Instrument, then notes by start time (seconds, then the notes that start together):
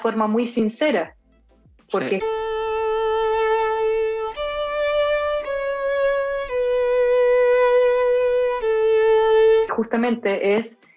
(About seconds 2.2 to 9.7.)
violin
2.20 A4
4.36 D5
5.44 C#5
6.49 B4
8.60 A4